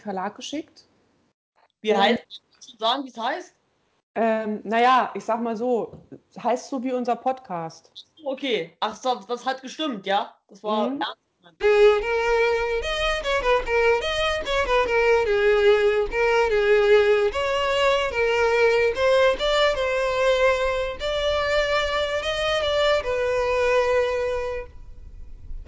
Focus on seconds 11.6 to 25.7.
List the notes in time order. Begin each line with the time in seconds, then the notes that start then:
11.61 G#4
12.01 A#4
12.82 D#5
13.23 C#5
13.42 B4
13.66 A#4
14.01 D#5
14.45 C#5
14.66 B4
14.86 A#4
15.25 G#4
16.11 A#4
16.50 G#4
17.32 C#5
18.11 A#4
18.95 C5
19.39 D5
19.74 C5
21.00 D5
22.22 D#5
22.62 D5
23.03 B4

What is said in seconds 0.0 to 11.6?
Verlag geschickt. Wie Ja. heißt du sagen, wie es heißt? Ähm, naja, ich sag mal so, heißt so wie unser Podcast. Okay. Ach so, das hat gestimmt, ja? Das war Mhm. ernst.